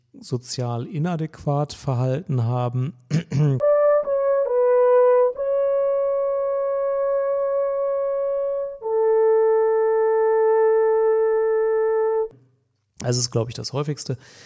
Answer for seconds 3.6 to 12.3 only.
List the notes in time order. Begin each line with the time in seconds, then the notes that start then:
3.60 D5
4.03 C#5
4.45 B4
5.35 C#5
8.81 A4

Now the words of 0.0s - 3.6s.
sozial inadäquat verhalten haben.